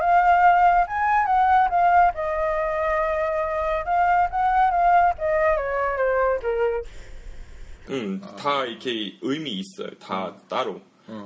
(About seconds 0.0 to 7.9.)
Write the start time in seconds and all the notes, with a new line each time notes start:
0.00 F5
0.86 G#5
1.26 F#5
1.69 F5
2.14 D#5
3.85 F5
4.30 F#5
4.70 F5
5.18 D#5
5.56 C#5
5.97 C5
6.42 A#4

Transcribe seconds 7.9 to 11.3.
음, 아. 다 이렇게 의미 있어요. 다 따로. 어.